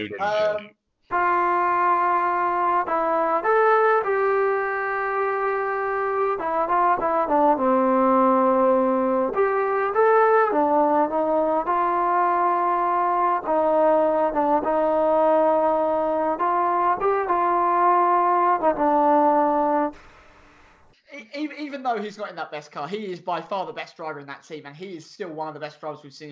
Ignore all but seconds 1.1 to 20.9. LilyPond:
\new Staff \with { instrumentName = "trombone" } { \time 4/4 \tempo 4 = 102 f'2. e'4 | a'4 g'2.~ | g'4 e'8 f'8 e'8 d'8 c'4~ | c'2 g'4 a'4 |
d'4 dis'4 f'2~ | f'4 dis'4. d'8 dis'4~ | dis'2 f'4 g'8 f'8~ | f'4.~ f'16 dis'16 d'2 | }